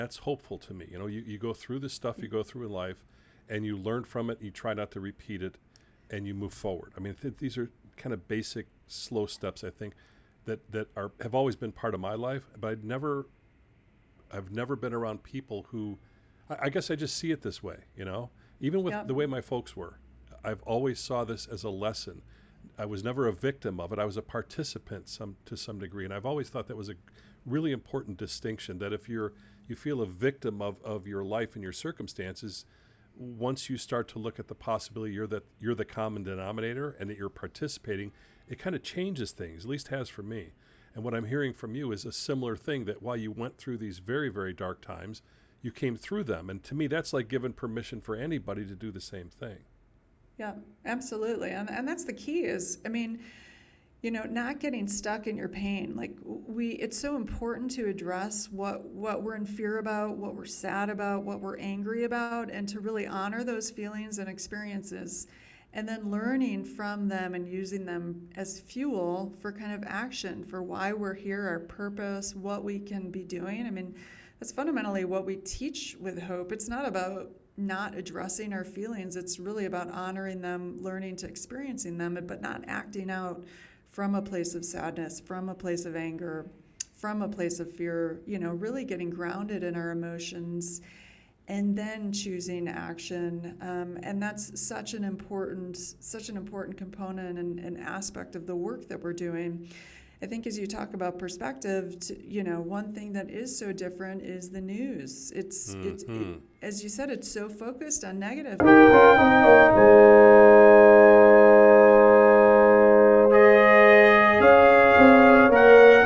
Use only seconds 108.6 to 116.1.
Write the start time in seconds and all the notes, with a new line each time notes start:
108.60 D#4 G4 A#4 G5
108.91 C#4 F4
109.17 C4 D#4 D#5
109.43 A#3 C#5
109.74 G#3 C5 G#5
113.30 G#4 D#5
114.39 C#4 C#5 F5
114.97 C4
115.49 A#3 A#4 F#5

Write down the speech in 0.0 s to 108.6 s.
that's hopeful to me. You know, you, you go through the stuff you go through in life, and you learn from it. You try not to repeat it, and you move forward. I mean, th- these are kind of basic, slow steps. I think that that are have always been part of my life, but I'd never, I've never been around people who, I, I guess I just see it this way. You know, even with yep. the way my folks were, I've always saw this as a lesson. I was never a victim of it. I was a participant some to some degree, and I've always thought that was a really important distinction. That if you're you feel a victim of, of your life and your circumstances, once you start to look at the possibility you're that you're the common denominator and that you're participating, it kind of changes things. At least has for me. And what I'm hearing from you is a similar thing that while you went through these very, very dark times, you came through them. And to me, that's like giving permission for anybody to do the same thing. Yeah, absolutely. And, and that's the key is, I mean, you know not getting stuck in your pain like we it's so important to address what what we're in fear about what we're sad about what we're angry about and to really honor those feelings and experiences and then learning from them and using them as fuel for kind of action for why we're here our purpose what we can be doing. I mean that's fundamentally what we teach with hope. It's not about not addressing our feelings. It's really about honoring them learning to experiencing them but not acting out from a place of sadness, from a place of anger, from a place of fear, you know, really getting grounded in our emotions and then choosing action. Um, and that's such an important, such an important component and, and, aspect of the work that we're doing. I think as you talk about perspective, to, you know, one thing that is so different is the news. It's, mm-hmm. it's it, as you said, it's so focused on negative.